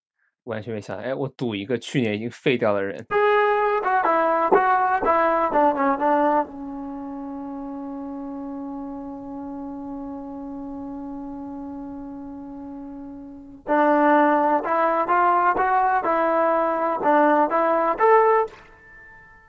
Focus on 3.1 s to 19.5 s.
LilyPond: \new Staff \with { instrumentName = "trombone" } { \time 4/4 \tempo 4 = 125 gis'4. fis'8 e'4 fis'4 | e'4 d'8 cis'8 d'4 cis'4~ | cis'1~ | cis'1~ |
cis'1~ | cis'2 d'2 | e'4 f'4 fis'4 e'4~ | e'4 d'4 e'4 a'4 | }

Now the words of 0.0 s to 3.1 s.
完全没想到，哎，我赌一个去年已经废掉的人，